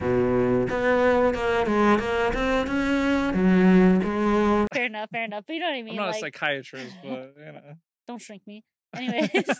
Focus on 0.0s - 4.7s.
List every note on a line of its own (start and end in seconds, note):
0.01 0.67 B2
0.69 1.34 B3
1.34 1.66 A#3
1.66 1.99 G#3
1.99 2.32 A#3
2.33 2.66 C4
2.67 3.33 C#4
3.33 4.00 F#3
4.03 4.67 G#3